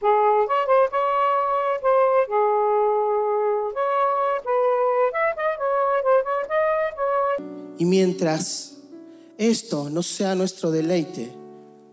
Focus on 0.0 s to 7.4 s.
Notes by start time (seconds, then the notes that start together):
0.01 G#4
0.46 C#5
0.66 C5
0.90 C#5
1.81 C5
2.27 G#4
3.73 C#5
4.44 B4
5.12 E5
5.36 D#5
5.57 C#5
6.02 C5
6.23 C#5
6.48 D#5
6.94 C#5